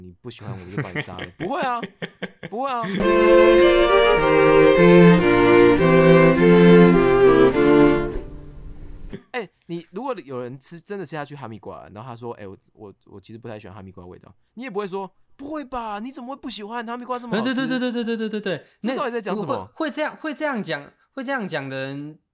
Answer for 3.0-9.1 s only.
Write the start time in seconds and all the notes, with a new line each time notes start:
3.00 A3 F4 C5
3.60 A#3 D5
3.88 G4 A#4
4.04 G#4
4.16 D#3 G4 C5
4.77 F3 F4 A4
5.07 D#4
5.18 A#2 D4 F4 A#4
5.76 E3 C4 G4 C5
6.35 F3 F4 A4
6.93 C3 G4
7.25 A#3 E4
7.51 D3 A3 D4 F4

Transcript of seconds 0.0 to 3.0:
你不喜欢我就把你杀了？不会啊，不会啊。